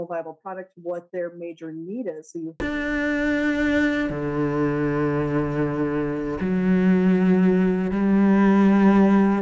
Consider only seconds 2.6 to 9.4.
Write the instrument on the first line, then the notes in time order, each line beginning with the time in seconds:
cello
2.60 D4
4.09 D3
6.40 F#3
7.91 G3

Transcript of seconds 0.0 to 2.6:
viable product to what their major need is. So you